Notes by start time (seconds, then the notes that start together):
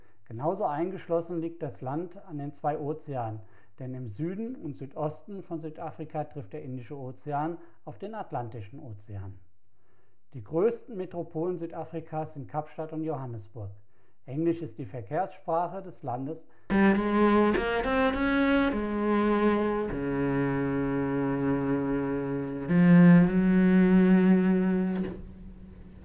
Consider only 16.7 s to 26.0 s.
16.70 G3
16.95 G#3
17.56 A#3
17.84 C4
18.13 C#4
18.72 G#3
19.91 C#3
22.68 F3
23.27 F#3